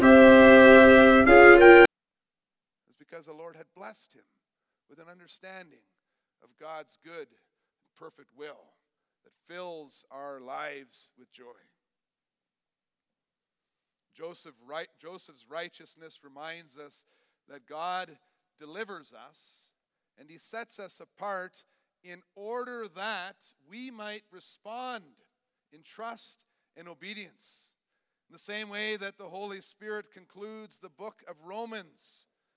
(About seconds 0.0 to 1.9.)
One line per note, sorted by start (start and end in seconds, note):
0.00 1.25 C4
0.00 1.26 G4
0.00 1.25 C5
0.00 1.26 E5
1.26 1.85 C#4
1.26 1.85 F4
1.26 1.57 G#4
1.26 1.57 F5
1.57 1.85 A#4
1.57 1.85 G5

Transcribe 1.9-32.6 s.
It's because the Lord had blessed him with an understanding of God's good and perfect will that fills our lives with joy. Joseph, right, Joseph's righteousness reminds us that God delivers us and he sets us apart in order that we might respond in trust and obedience. In the same way that the Holy Spirit concludes the book of Romans.